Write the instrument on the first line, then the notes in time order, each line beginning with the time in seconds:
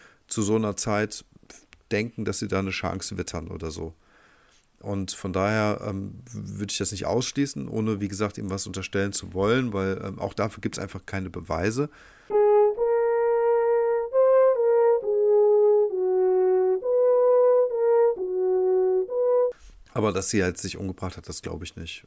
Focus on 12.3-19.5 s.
horn
12.30 G#4
12.77 A#4
14.12 C5
14.55 A#4
15.02 G#4
15.89 F#4
16.82 B4
17.70 A#4
18.16 F#4
19.08 B4